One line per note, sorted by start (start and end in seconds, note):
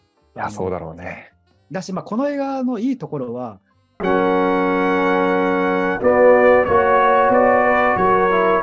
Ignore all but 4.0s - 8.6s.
4.00 5.98 F#3
4.00 6.00 C#4
4.00 5.99 A#4
4.00 6.01 F#5
5.99 6.66 B3
5.99 6.67 B3
5.99 6.65 F#4
5.99 6.64 D5
6.64 7.29 A#3
6.64 8.30 F#4
6.64 7.30 C#5
6.64 7.62 C#5
7.29 7.95 B3
7.29 7.96 D5
7.62 7.95 B4
7.96 8.62 F#3
7.96 8.62 A#4
7.96 8.62 C#5
8.30 8.62 E4